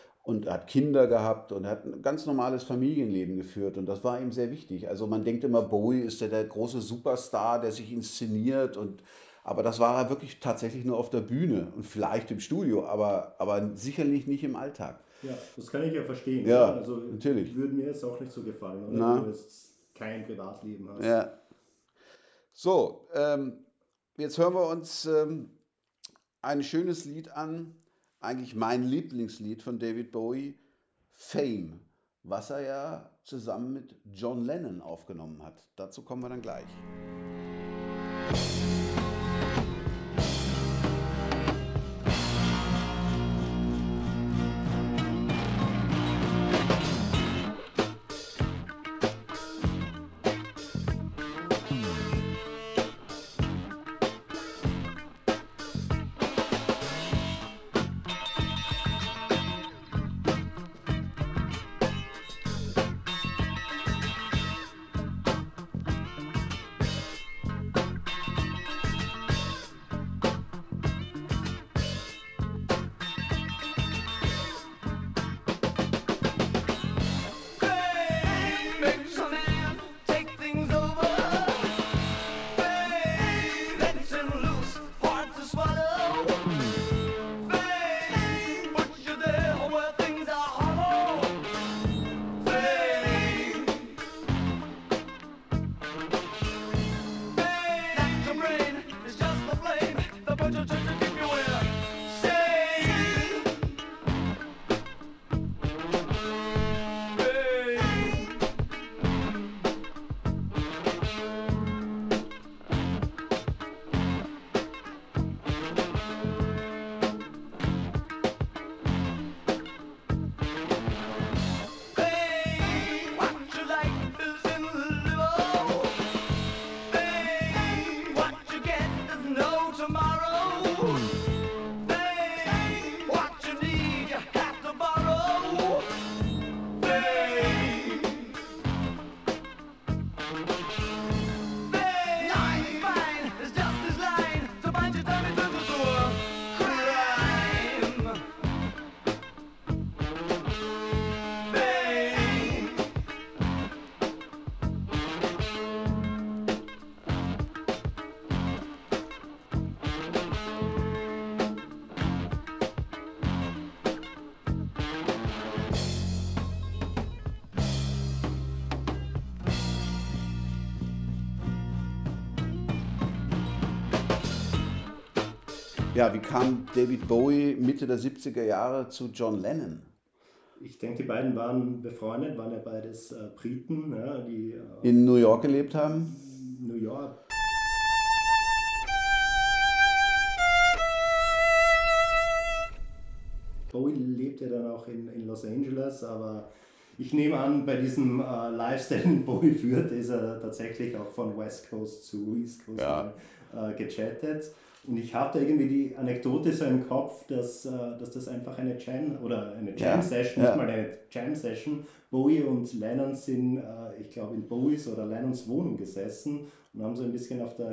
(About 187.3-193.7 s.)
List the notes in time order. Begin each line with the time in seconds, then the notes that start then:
187.30 A5
188.87 G5
190.37 F5
190.77 E5